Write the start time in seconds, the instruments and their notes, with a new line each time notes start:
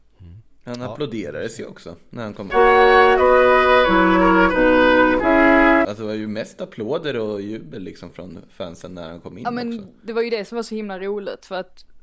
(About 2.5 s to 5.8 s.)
2.50 bassoon A#3, clarinet F#4, oboe C#5, flute F#5
3.16 bassoon B3, oboe B4, flute D#5
3.84 bassoon F#3, clarinet E4, flute C#5
4.20 oboe A#4
4.49 bassoon B2, clarinet D#4, oboe B4, flute B4
5.19 bassoon C#4, clarinet E4, oboe G#4, flute E5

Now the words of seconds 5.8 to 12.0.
Alltså det var ju mest applåder och jubel liksom från fansen när han kom in Ja men också. det var ju det som var så himla roligt för att